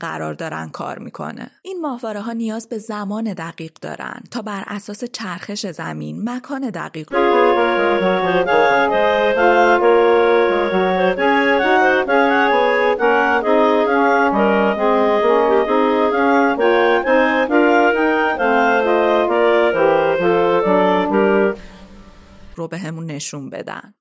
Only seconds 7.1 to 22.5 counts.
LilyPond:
<<
  \new Staff \with { instrumentName = "clarinet" } { \time 4/4 \tempo 4 = 133 cis''2. f''4 | dis''4 f''4 cis''2~ | cis''4 gis''4 fis''4 f''8 fis''8 | gis''4 fis''4 dis''4 f''4 |
dis''1 | f''4 g''4 gis''4 f''4 | g''4 f''4 dis''4 d''4 | c''2 d''4 ais'4 | }
  \new Staff \with { instrumentName = "clarinet" } { \time 4/4 gis'4 ais'4. c''8 cis''4 | c''2 ais'2~ | ais'8 c''8 cis''4. c''8 cis''4~ | cis''4 ais'4 gis'2 |
ais'4 gis'4. g'8 gis'4~ | gis'4 cis''4 c''4 ais'4~ | ais'4 c''2 ais'4~ | ais'4 a'2 g'4 | }
  \new Staff \with { instrumentName = "saxophone" } { \time 4/4 f'2 fis'4 gis'4~ | gis'4 f'2. | fis'4 gis'4 fis'4 gis'4~ | gis'4 cis'4 dis'4 cis'4~ |
cis'4 c'4 cis'4 dis'4 | cis'4 f'4 dis'4 f'4 | dis'4 c'4 f'2 | g'4 f'4 d'2 | }
  \new Staff \with { instrumentName = "bassoon" } { \time 4/4 cis'8 b8 ais8 gis8 fis8 f8 dis8 cis8 | gis4 a4 ais4. gis8 | fis4 cis'4 dis'4 cis'4 | b4 ais4 c'4 cis'4 |
g4 gis4 ais4 c'4 | cis'4 ais4 c'4 d'4 | dis'4 a2 ais4 | e4 f4 fis4 g4 | }
>>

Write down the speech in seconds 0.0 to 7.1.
قرار دارن کار می‌کنه. این ماهواره ها نیاز به زمان دقیق دارن تا بر اساس چرخش زمین مکان دقیق